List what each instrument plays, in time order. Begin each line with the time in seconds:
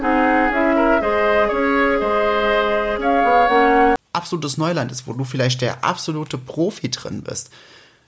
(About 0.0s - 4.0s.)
0.00 bassoon C4, clarinet D#4, oboe G#4, flute F#5
0.49 bassoon C#4, clarinet E4, flute E5
0.75 oboe A#4
1.00 bassoon G#3, clarinet G#4, oboe C5, flute D#5
1.48 bassoon C#4, oboe C#5, flute C#5
1.99 bassoon G#3, oboe C5, flute D#5
2.98 bassoon C#4, oboe C#5, flute F5
3.23 bassoon B3
3.48 bassoon A#3, clarinet C#4, flute F#5